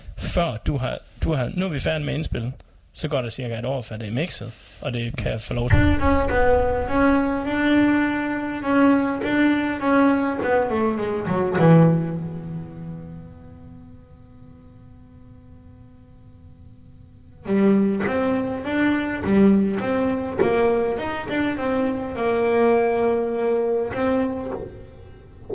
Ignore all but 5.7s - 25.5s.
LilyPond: \new Staff \with { instrumentName = "double bass" } { \time 4/4 \tempo 4 = 102 d'8 cis'8 b4 cis'4 d'4~ | d'4 cis'4 d'4 cis'4 | b8 a8 gis8 fis8 e4 b4~ | b1~ |
b1 | g4 c'4 d'4 g4 | c'4 ais4 dis'8 d'8 c'4 | ais2. c'4 | }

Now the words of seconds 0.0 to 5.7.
før du har, du har, nu er vi færdige med at indspille, så går der cirka et år, før det er mixet, og det kan få lov